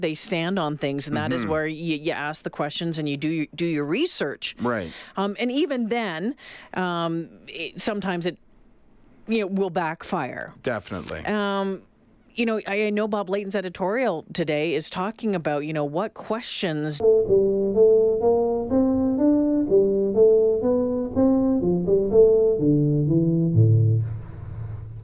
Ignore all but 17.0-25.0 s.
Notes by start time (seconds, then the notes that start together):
17.00 A3
17.27 G3
17.74 A3
18.20 A#3
18.69 C4
19.18 D4
19.69 G3
20.14 A3
20.62 B3
21.15 C4
21.61 F3
21.86 G3
22.10 A3
22.58 D3
23.07 E3
23.53 A2